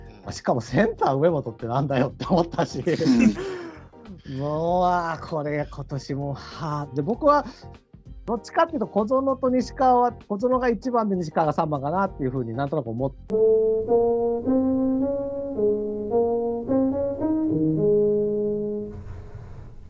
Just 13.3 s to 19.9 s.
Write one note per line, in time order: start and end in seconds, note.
13.30 13.86 A3
13.87 14.43 A#3
14.45 14.99 C4
14.99 15.55 C#4
15.56 16.10 G#3
16.10 16.66 A#3
16.68 16.91 C4
16.91 17.19 C#4
17.20 17.48 D#4
17.51 17.76 D#3
17.76 18.87 G#3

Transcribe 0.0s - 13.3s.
しかもセンター上本ってなんだよって思ったし、もうあこれ今年もはで僕は どっちかっていうと小園と西川は小園が1番で西川が3番かなっていうふうになんとなく思っ